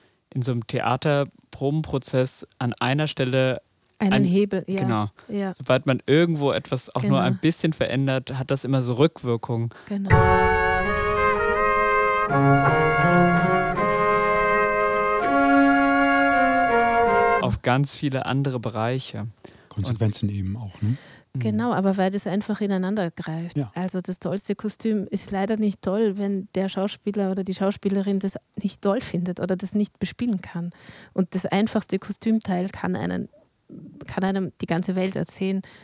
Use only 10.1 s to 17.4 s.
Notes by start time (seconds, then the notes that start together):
10.10 F#3 A4 C#5 F#5
10.83 G#3 G#4 D#5
11.16 C5
11.38 A#4
11.55 C5
12.28 C#3 C#5 F5
12.68 D#3
13.02 F3
13.40 F#3
13.76 G#3 C5 D#5
15.19 C#4 C#5 F5
16.31 C4
16.69 A#3 A#4
17.06 G#3 C5